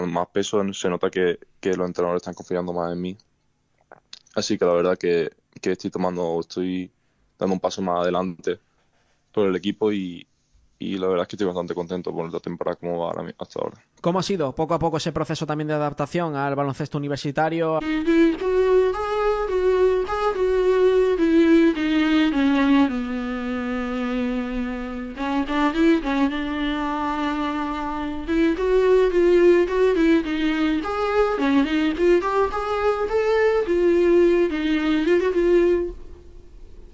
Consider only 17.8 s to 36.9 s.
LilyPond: \new Staff \with { instrumentName = "viola" } { \time 4/4 \tempo 4 = 106 dis'8 e'8 fis'4 gis'4 fis'4 | gis'8 fis'4. e'4 dis'4 | cis'4 b2.~ | b4 cis'8 d'8 e'8 cis'8 d'4~ |
d'2~ d'8 e'8 fis'4 | f'4 fis'8 e'8 dis'4 gis'4 | cis'8 dis'8 f'8 g'8 gis'4 a'4 | f'4. dis'4 f'16 fis'16 f'4 | }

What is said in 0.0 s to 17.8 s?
más, peso. Se nota que los entrenadores están confiando más en mí. Así que la verdad que, que estoy tomando, estoy dando un paso más adelante por el equipo y, y la verdad es que estoy bastante contento por la temporada como va ahora, hasta ahora. ¿Cómo ha sido poco a poco ese proceso también de adaptación al baloncesto universitario,